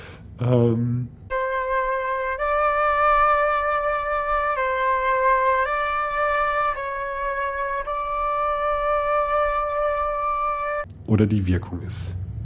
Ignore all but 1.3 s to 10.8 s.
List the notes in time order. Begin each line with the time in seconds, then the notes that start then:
1.30 C5
2.38 D5
4.56 C5
5.65 D5
6.75 C#5
7.85 D5